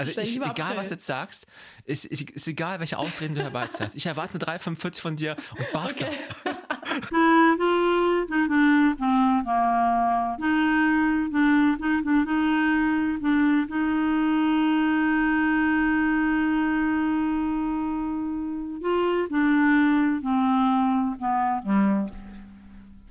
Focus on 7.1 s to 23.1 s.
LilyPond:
\new Staff \with { instrumentName = "clarinet" } { \time 4/4 \tempo 4 = 128 e'4 f'4. dis'8 d'4 | c'4 ais2 dis'4~ | dis'4 d'4 dis'8 d'8 dis'4~ | dis'4 d'4 dis'2~ |
dis'1~ | dis'1~ | dis'4 f'4 d'2 | c'2 b4 g4 | }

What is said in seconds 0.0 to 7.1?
Das ist also ich, egal, was du jetzt sagst, ist, ist, ist egal, welche Ausreden du herbeiziehst. Ich erwarte eine 3,45 von dir und basta.